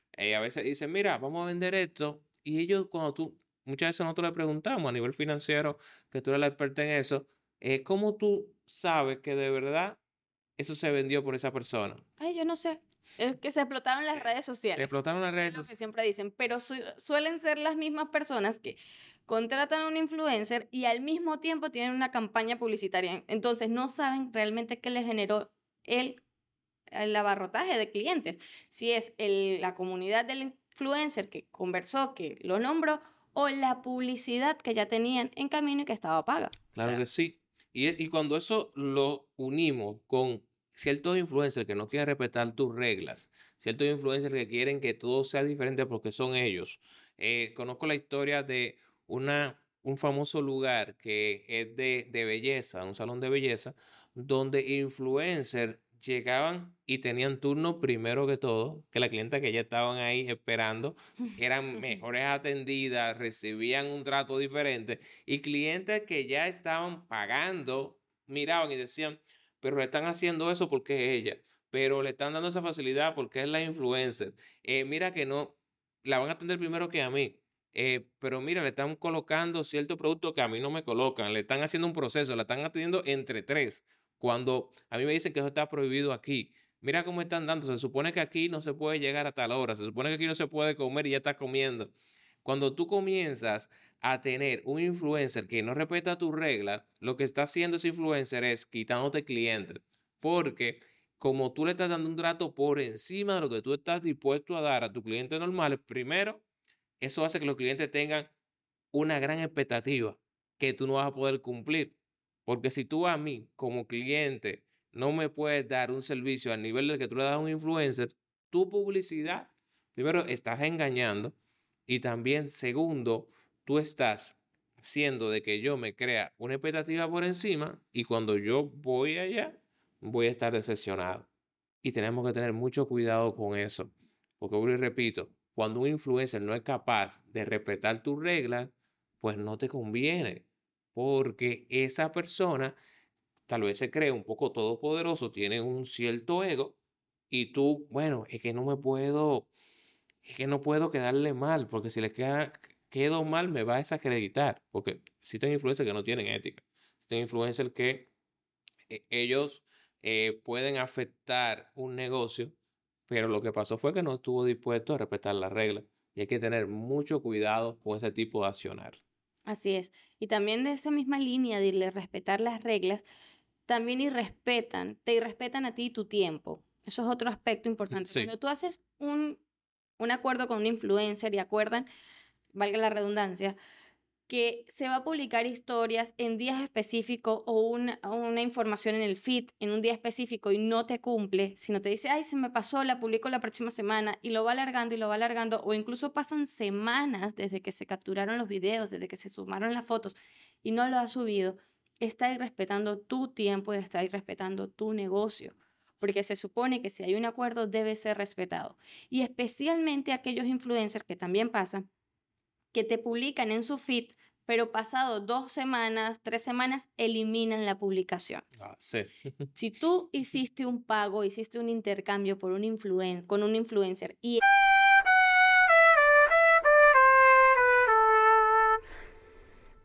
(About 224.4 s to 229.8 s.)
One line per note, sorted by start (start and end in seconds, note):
224.40 225.03 G5
225.05 225.68 F#5
225.68 225.96 E5
225.96 226.27 D5
226.29 226.61 E5
226.63 226.93 D5
226.93 227.55 C5
227.55 227.87 B4
227.87 228.82 A4